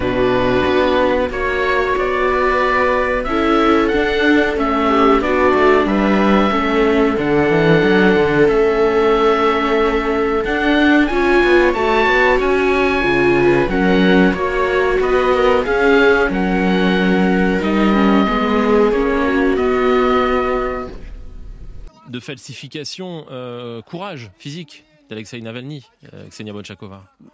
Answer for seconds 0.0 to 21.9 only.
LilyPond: <<
  \new Staff \with { instrumentName = "oboe" } { \time 4/4 \tempo 4 = 92 b'2 cis''4 d''4~ | d''4 e''4 fis''4 e''4 | d''4 e''2 fis''4~ | fis''4 e''2. |
fis''4 gis''4 a''4 gis''4~ | gis''4 fis''4 cis''4 dis''4 | f''4 fis''2 dis''4~ | dis''4 cis''4 dis''2 | }
  \new Staff \with { instrumentName = "viola" } { \time 4/4 fis'2 cis''4. b'8~ | b'4 a'2~ a'8 g'8 | fis'4 b'4 a'2~ | a'1~ |
a'4 cis''2.~ | cis''8 b'8 ais'4 cis''4 b'8 ais'8 | gis'4 ais'2. | gis'4. fis'2~ fis'8 | }
  \new Staff \with { instrumentName = "viola" } { \time 4/4 d'2 fis'2~ | fis'4 e'4 d'4 cis'4 | d'2 cis'4 d'4~ | d'4 cis'2. |
d'4 f'4 fis'2 | f'4 cis'4 fis'2 | cis'2. dis'8 cis'8 | b4 cis'4 b2 | }
  \new Staff \with { instrumentName = "cello" } { \time 4/4 b,4 b4 ais4 b4~ | b4 cis'4 d'4 a4 | b8 a8 g4 a4 d8 e8 | fis8 d8 a2. |
d'4 cis'8 b8 a8 b8 cis'4 | cis4 fis4 ais4 b4 | cis'4 fis2 g4 | gis4 ais4 b2 | }
>>